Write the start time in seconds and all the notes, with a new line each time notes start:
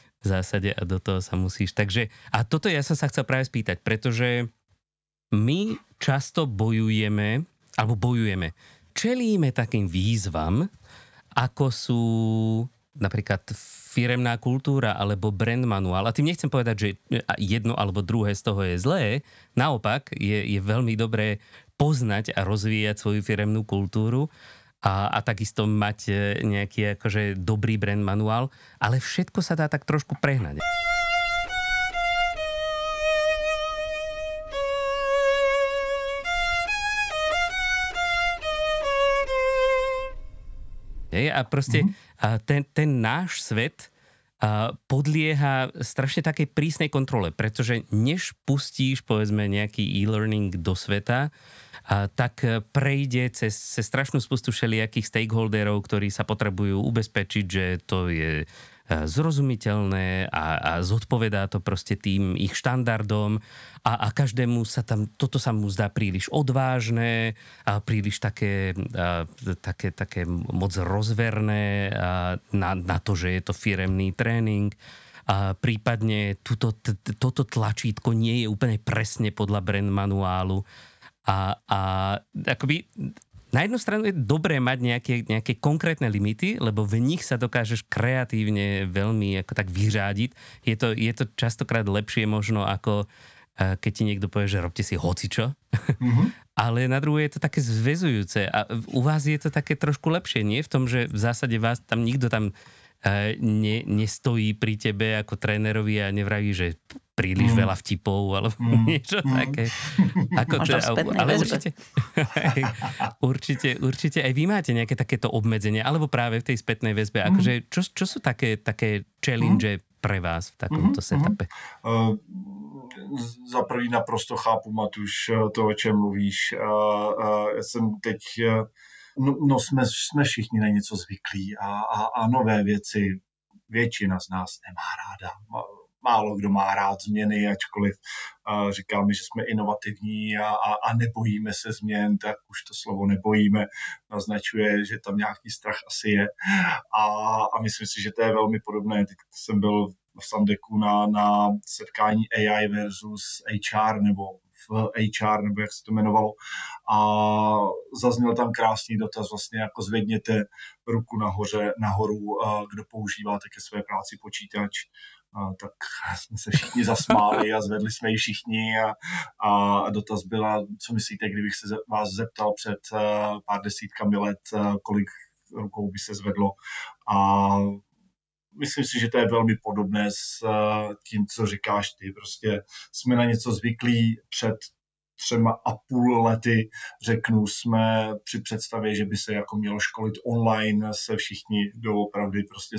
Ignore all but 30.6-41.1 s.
30.60 F5
31.48 F#5
31.93 F5
32.35 D#5
34.51 C#5
36.24 F5
36.67 G#5
37.10 D#5
37.32 F5
37.49 F#5
37.94 F5
38.42 D#5
38.83 C#5
39.26 C5